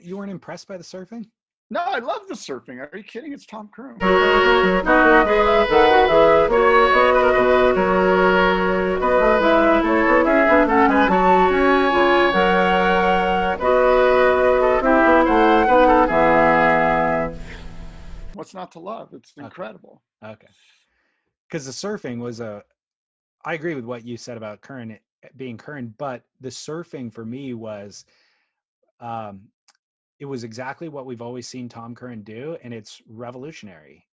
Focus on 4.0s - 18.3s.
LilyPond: <<
  \new Staff \with { instrumentName = "flute" } { \time 4/4 \tempo 4 = 144 cis''2 dis''4. e''8 | fis''4 e''4 cis''4 dis''4~ | dis''4 cis''2. | dis''4 e''4 cis''4 e''4 |
fis''8 gis''8 a''4 gis''2 | fis''2. dis''4~ | dis''2 e''4 fis''4~ | fis''4 e''2. | }
  \new Staff \with { instrumentName = "oboe" } { \time 4/4 ais'2 fis'4 b'4~ | b'2 cis''4. b'16 ais'16 | b'4 ais'2. | b'2 a'4 gis'4 |
a'8 b'8 cis''2.~ | cis''2. b'4~ | b'4. a'8 g'4 c''4 | b'8 a'8 gis'2. | }
  \new Staff \with { instrumentName = "clarinet" } { \time 4/4 fis'2 dis'4 gis'4 | a'8 fis'8 gis'4 fis'2~ | fis'1~ | fis'4 e'2~ e'8 d'8 |
cis'4 fis'2 f'4 | ais'2. fis'4~ | fis'2 e'2 | dis'4 b2. | }
  \new Staff \with { instrumentName = "bassoon" } { \time 4/4 fis8 gis8 ais8 fis8 b8 ais8 gis4 | dis4 e4 ais4 b4 | b,4 fis2. | b8 a8 gis4 a8 b8 cis'8 b8 |
a8 gis8 fis4 cis'4 cis4 | fis2. b4~ | b2 c'8 b8 a4 | b4 e2. | }
>>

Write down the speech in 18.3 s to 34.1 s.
What's not to love? It's incredible. Okay. Because the surfing was a. I agree with what you said about Curren being Curren, but the surfing for me was, um, it was exactly what we've always seen Tom Curren do, and it's revolutionary.